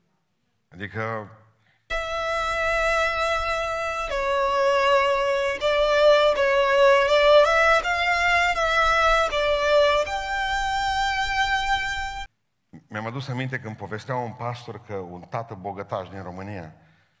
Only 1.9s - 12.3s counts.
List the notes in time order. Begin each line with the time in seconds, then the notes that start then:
1.90 E5
4.10 C#5
5.60 D5
6.35 C#5
7.08 D5
7.44 E5
7.83 F5
8.54 E5
9.31 D5
10.05 G5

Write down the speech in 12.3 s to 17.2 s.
mi-am adus aminte când povestea un pastor că un tată bogătaș din România